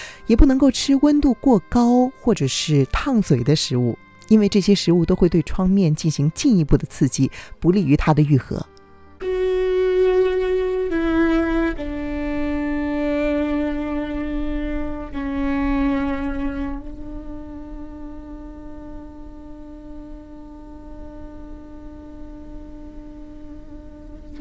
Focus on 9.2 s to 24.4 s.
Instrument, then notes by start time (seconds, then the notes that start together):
viola
9.21 F#4
10.90 E4
11.76 D4
15.12 C#4
16.80 D4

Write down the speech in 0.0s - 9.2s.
也不能够吃温度过高或者是烫嘴的食物，因为这些食物都会对创面进行进一步的刺激，不利于它的愈合。